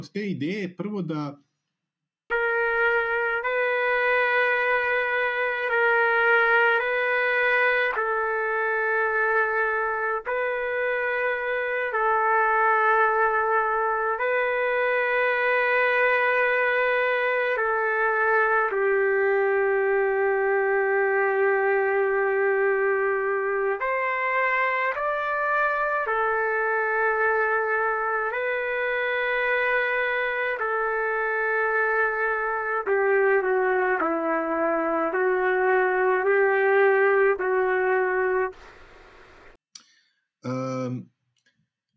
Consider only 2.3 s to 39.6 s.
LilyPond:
\new Staff \with { instrumentName = "trumpet" } { \time 4/4 \tempo 4 = 53 ais'4 b'2 ais'4 | b'4 a'2 b'4~ | b'8 a'2 b'4.~ | b'4. a'4 g'4.~ |
g'2. c''4 | d''4 a'2 b'4~ | b'4 a'2 g'8 fis'8 | e'4 fis'4 g'4 fis'4 | }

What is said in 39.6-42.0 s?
um,